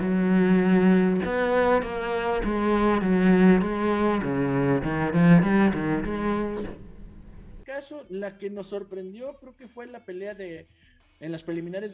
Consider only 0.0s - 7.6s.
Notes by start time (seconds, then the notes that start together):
0.00 F#3
1.24 B3
1.82 A#3
2.44 G#3
3.01 F#3
3.61 G#3
4.22 C#3
4.83 D#3
5.13 F3
5.42 G3
5.73 D#3
6.03 G#3